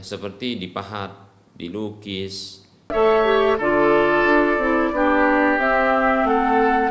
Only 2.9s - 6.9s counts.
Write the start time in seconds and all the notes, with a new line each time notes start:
2.90 A3 A4 C#5 E5
3.24 G4
3.57 D3 F4 A4 D5
4.24 D4
4.57 C4 E4
4.91 B3 D4 G4
5.57 C4 E5
6.24 A3 A4 F#5